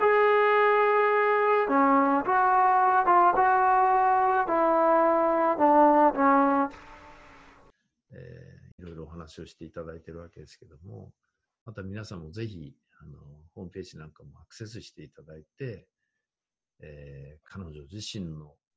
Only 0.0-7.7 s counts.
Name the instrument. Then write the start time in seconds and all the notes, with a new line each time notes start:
trombone
0.00 G#4
1.68 C#4
2.25 F#4
3.06 F4
3.36 F#4
4.47 E4
5.57 D4
6.14 C#4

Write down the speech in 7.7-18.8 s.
えー、いろいろお話をしていただいてるわけですけども、また皆さんもぜひ、あの、ホームページなんかもアクセスしていただいて、えー、彼女自身の